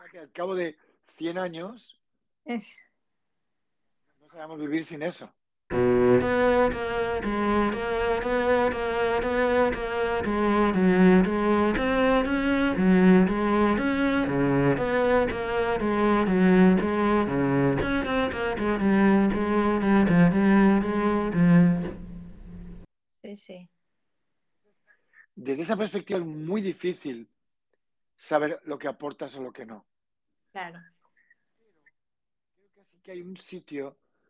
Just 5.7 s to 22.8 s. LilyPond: \new Staff \with { instrumentName = "cello" } { \time 4/4 \tempo 4 = 119 b,4 b4 ais4 gis4 | ais4 b4 ais4 b4 | ais4 gis4 fis4 gis4 | c'4 cis'4 fis4 gis4 |
cis'4 cis4 b4 ais4 | gis4 fis4 gis4 cis4 | cis'8 c'8 ais8 gis8 g4 gis4 | g8 f8 g4 gis4 f4 | }